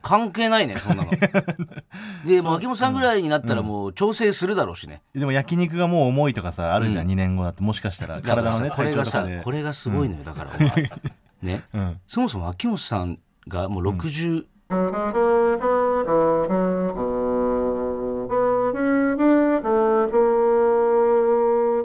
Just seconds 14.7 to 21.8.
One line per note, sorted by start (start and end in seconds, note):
14.70 14.91 F#3
14.91 15.13 G#3
15.13 15.57 A#3
15.60 16.04 B3
16.05 16.47 E3
16.47 16.92 F#3
16.94 18.28 B2
18.28 18.72 B3
18.72 19.17 C#4
19.17 19.62 D4
19.63 20.07 A3
20.11 21.84 A#3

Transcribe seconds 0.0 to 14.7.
関係ないねそんなの。でもう。秋元さんぐらいになったらもう調整するだろうしね、でも焼肉がもう重いとかさあるじゃん、2年後だって。もしかしたら体のねさこれがさこれがすごいのよ、だから。お前ね。うん。そもそも秋元さんがもう60